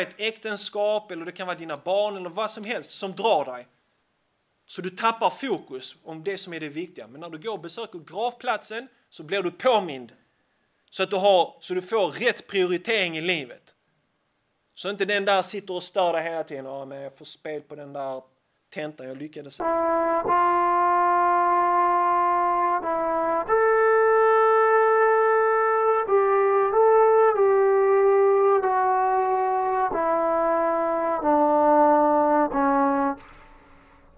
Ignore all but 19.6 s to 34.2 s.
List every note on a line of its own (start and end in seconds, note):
19.60 20.25 E4
20.27 22.82 F4
22.82 23.46 E4
23.48 26.06 A4
26.08 26.72 G4
26.72 27.35 A4
27.35 28.62 G4
28.62 29.91 F#4
29.93 31.21 E4
31.21 32.50 D4
32.52 33.17 C#4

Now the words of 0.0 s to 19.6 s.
ett äktenskap, eller det kan vara dina barn, eller vad som helst som drar dig. Så du tappar fokus om det som är det viktiga. Men när du går och besöker gravplatsen så blir du påmind så att du, har, så du får rätt prioritering i livet. Så inte den där sitter och stör dig hela tiden. Ja, men jag får spel på den där tentan, jag lyckades